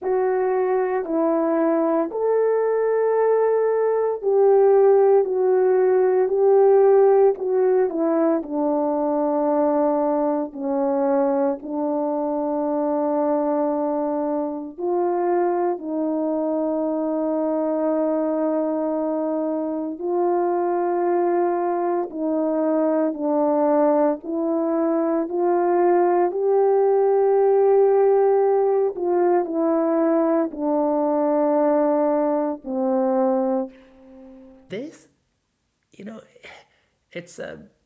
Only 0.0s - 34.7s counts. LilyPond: \new Staff \with { instrumentName = "horn" } { \time 4/4 \tempo 4 = 57 fis'4 e'4 a'2 | g'4 fis'4 g'4 fis'8 e'8 | d'2 cis'4 d'4~ | d'2 f'4 dis'4~ |
dis'2. f'4~ | f'4 dis'4 d'4 e'4 | f'4 g'2~ g'8 f'8 | e'4 d'2 c'4 | }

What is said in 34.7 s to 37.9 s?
this you know it's uh,